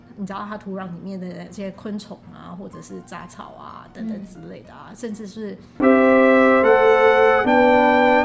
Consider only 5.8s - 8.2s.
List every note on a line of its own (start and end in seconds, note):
5.80 6.62 C4
5.80 6.63 G4
5.80 7.45 C5
5.80 6.64 E5
6.62 7.44 A3
6.62 7.44 A4
6.62 7.46 F#5
7.44 8.24 B3
7.44 8.24 D4
7.44 8.24 B4
7.44 8.24 G5